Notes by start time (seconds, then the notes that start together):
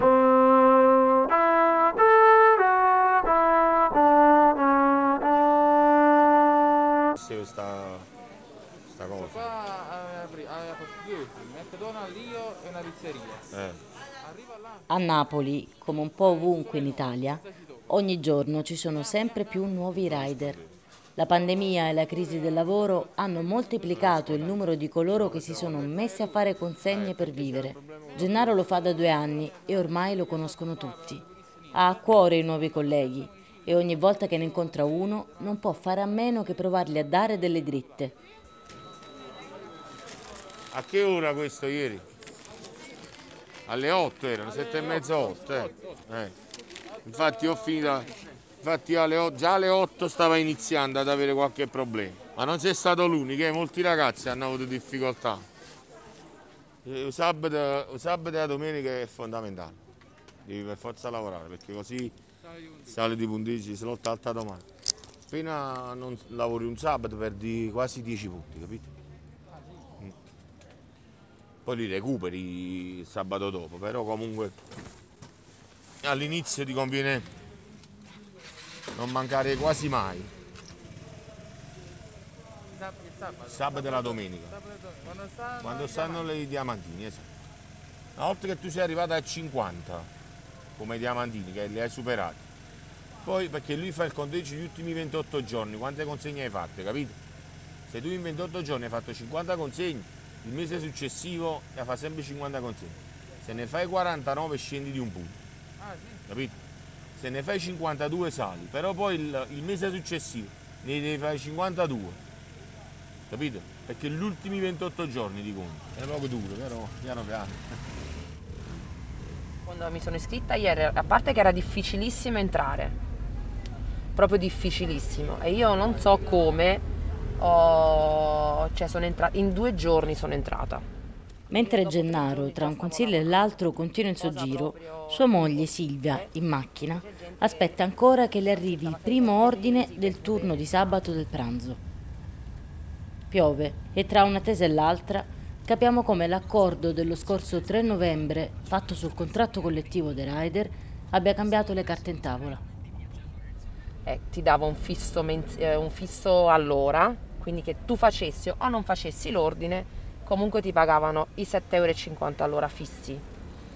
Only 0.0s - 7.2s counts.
0.00 C4
1.29 E4
1.97 A4
2.58 F#4
3.25 E4
3.93 D4
4.55 C#4
5.22 D4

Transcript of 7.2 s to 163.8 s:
sia questa, questa cosa. Qua aveva, apri- aveva fatto due McDonald's io e una pizzeria. Eh. A Napoli, come un po' ovunque in Italia, ogni giorno ci sono sempre più nuovi rider. La pandemia e la crisi del lavoro hanno moltiplicato il numero di coloro che si sono messi a fare consegne per vivere. Gennaro lo fa da due anni e ormai lo conoscono tutti. Ha a cuore i nuovi colleghi e ogni volta che ne incontra uno non può fare a meno che provargli a dare delle dritte. A che ora questo ieri? Alle 8 erano, 7 e mezza 8. Eh. Eh. Infatti ho finito. Infatti alle già alle 8 stava iniziando ad avere qualche problema. Ma non sei stato l'unico, eh, molti ragazzi hanno avuto difficoltà. Eh, Il sabato, il sabato e la domenica è fondamentale. Devi per forza lavorare perché così sale di punteggi, si lotta alta domani. Appena non lavori un sabato perdi quasi 10 punti, capito? poi li recuperi il sabato dopo, però comunque all'inizio ti conviene non mancare quasi mai, sabato. e la domenica. Quando stanno, le diamantini, esatto. Una volta che tu sei arrivato a 50 come diamantini, che li hai superati, poi perché lui fa il conteggio gli ultimi 28 giorni, quante consegne hai fatte, capito? Se tu in 28 giorni hai fatto 50 consegne, il mese successivo ne fa sempre 50 consegne. Se ne fai 49 scendi di un punto. Ah, sì. capito? Se ne fai 52 sali, però poi il, il mese successivo ne devi fare 52, capito? Perché gli ultimi 28 giorni di conto. È poco duro, però piano piano. Quando mi sono iscritta ieri, a parte che era difficilissimo entrare, proprio difficilissimo, e io non so come, ho- cioè sono entrata, in due giorni sono entrata. Mentre Gennaro, tra un consiglio e l'altro, continua il suo giro, sua moglie Silvia, in macchina, aspetta ancora che le arrivi il primo ordine del turno di sabato del pranzo. Piove e tra un'attesa e l'altra capiamo come l'accordo dello scorso 3 novembre, fatto sul contratto collettivo dei rider, abbia cambiato le carte in tavola. Eh, ti dava un fisso, eh, un fisso all'ora, quindi che tu facessi o non facessi l'ordine, comunque ti pagavano i 7,50 euro all'ora fissi.